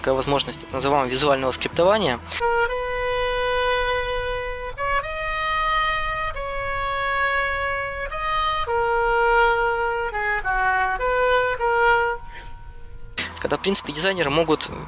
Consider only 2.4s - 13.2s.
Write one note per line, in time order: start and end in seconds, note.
2.40 2.68 A#4
2.68 4.72 B4
4.77 5.02 C#5
5.02 6.33 D#5
6.35 8.09 C#5
8.10 8.67 D#5
8.67 10.12 A#4
10.12 10.41 G#4
10.43 10.99 F#4
10.99 11.57 B4
11.59 12.17 A#4